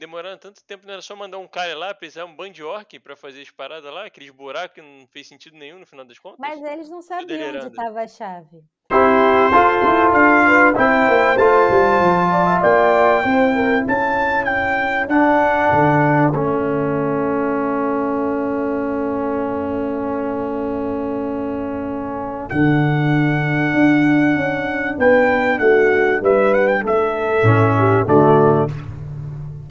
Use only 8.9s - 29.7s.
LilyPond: <<
  \new Staff \with { instrumentName = "trumpet" } { \time 4/4 \tempo 4 = 97 c''2 f''4 g''4 | a''2 g''2 | a''4 g''4 fis''2 | e''1~ |
e''1~ | e''2 fis''2~ | fis''2 g''4 fis''4 | e''8 fis''16 g''16 e''2 d''4 | }
  \new Staff \with { instrumentName = "horn" } { \time 4/4 g'4 a'4. b'8 c''4~ | c''4. d''16 e''16 d''4 c''8 ais'8 | a'1~ | a'1~ |
a'1~ | a'1~ | a'2 b'4 fis'4 | b'4 a'4. g'8 fis'4 | }
  \new Staff \with { instrumentName = "trombone" } { \time 4/4 e'4 f'2 e'4 | f'2. e'4~ | e'2 d'2 | cis'1~ |
cis'1~ | cis'2 d'2~ | d'1~ | d'2 cis'4 a4 | }
  \new Staff \with { instrumentName = "tuba" } { \time 4/4 c'4 f'8 e'8 d'4 c'8 ais8 | a8 g8 f4 ais4 c'4 | cis'2 d'4 d4 | a1~ |
a1~ | a2 d2 | d'4 cis'4 b4 a4 | g4 a4 a,4 d4 | }
>>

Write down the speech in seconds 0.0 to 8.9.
demorando tanto tempo, não era só mandar um cara lá, precisar um band de orc pra fazer as paradas lá, aqueles buracos que não fez sentido nenhum no final das contas. Mas eles não sabiam onde estava a chave.